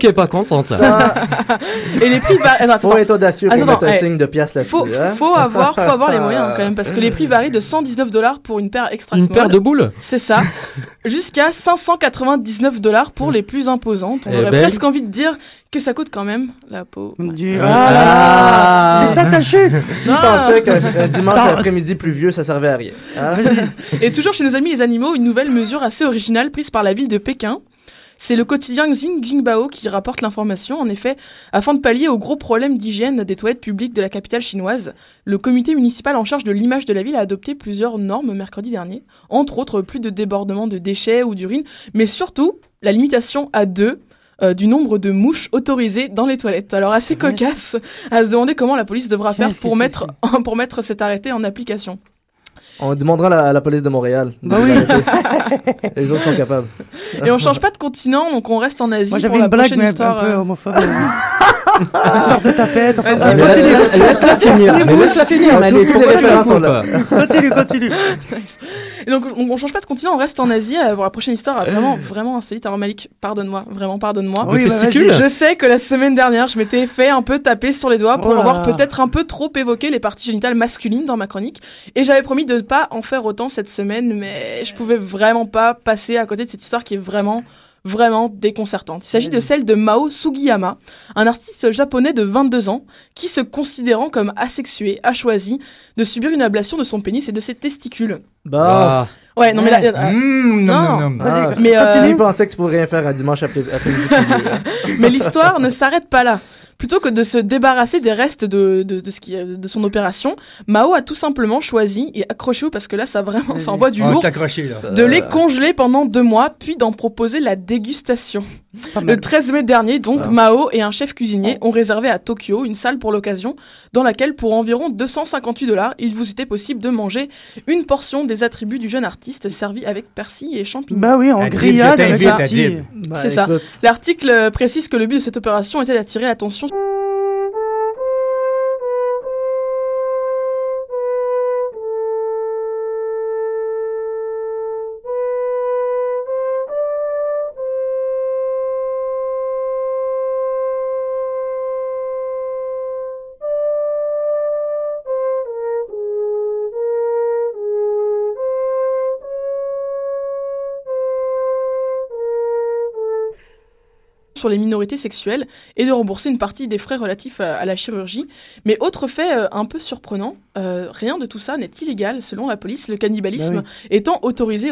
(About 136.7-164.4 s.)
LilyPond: \new Staff \with { instrumentName = "horn" } { \time 4/4 \tempo 4 = 72 g'4 a'8 c''4 b'8 c''4~ | c''4 b'4 a'2~ | a'2 b'4. c''8 | d''4 c''2.~ |
c''1 | d''2 c''8 ais'8 gis'4 | ais'4 gis'4 c''4 cis''4~ | cis''4 c''4. ais'4 a'8 | }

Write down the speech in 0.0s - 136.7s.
qui est pas contente là. Et les prix. Attends, Faut attends. être audacieux pour Attends, mettre un eh, signe de pièce là-dessus. Faut, hein. faut avoir, faut avoir les moyens quand même, parce que les prix varient de 119 dollars pour une paire extra Une small. paire de boules C'est ça. Jusqu'à 599 dollars pour les plus imposantes. On Eh aurait ben. presque envie de dire que ça coûte quand même la peau. Du... Ah. Ah Qui Non. pensait qu'un dimanche après-midi pluvieux, ça servait à rien? Et toujours chez nos amis les animaux, une nouvelle mesure assez originale prise par la ville de Pékin. C'est le quotidien Xing Jingbao qui rapporte l'information. En effet, afin de pallier aux gros problèmes d'hygiène des toilettes publiques de la capitale chinoise, le comité municipal en charge de l'image de la ville a adopté plusieurs normes mercredi dernier. Entre autres, plus de débordements de déchets ou d'urine, mais surtout la limitation à deux euh, du nombre de mouches autorisées dans les toilettes. Alors assez cocasse à se demander comment la police devra faire mettre, pour mettre cet arrêté en application. On demandera à la, à la police de Montréal. de Bah oui. Les autres sont capables. Et on change pas de continent, donc on reste en Asie Moi pour j'avais la une blague prochaine mais histoire. un peu euh, homophobe. Histoire de tapette. Enfin, continue. Laisse-la finir. Laisse-la finir, la. Continue, continue. Et donc on, on change pas de continent, on reste en Asie euh, pour la prochaine histoire euh, vraiment vraiment insolite. Alors Malik, pardonne-moi, vraiment pardonne-moi. Oui, bah. Je sais que la semaine dernière, je m'étais fait un peu taper sur les doigts pour Oh avoir peut-être un peu trop évoqué les parties génitales masculines dans ma chronique. Et j'avais promis de pas en faire autant cette semaine, mais je pouvais vraiment pas passer à côté de cette histoire qui est vraiment vraiment déconcertante. Il s'agit de celle de Mao Sugiyama, un artiste japonais de 22 ans qui, se considérant comme asexué, a choisi de subir une ablation de son pénis et de ses testicules. Bah. Ah. Ouais, non mais là, euh, Mmh, non. nom, nom. Ah, Mais, euh, Continue, pensait que tu pourrais rien faire un dimanche après, hein. Mais l'histoire ne s'arrête pas là. Plutôt que de se débarrasser des restes de, de, de ce qui, de son opération, Mao a tout simplement choisi, et accrochez-vous parce que là ça vraiment ça envoie du On lourd, là. de les congeler pendant deux mois, puis d'en proposer la dégustation. Le mal. 13 mai dernier, donc, Mao et un chef cuisinier ont réservé à Tokyo une salle pour l'occasion, dans laquelle, pour environ 258 dollars, il vous était possible de manger une portion des attributs du jeune artiste, servi avec persil et champignons. Bah oui, en grillade. Bah, C'est ça. écoute, L'article euh, précise que le but de cette opération était d'attirer l'attention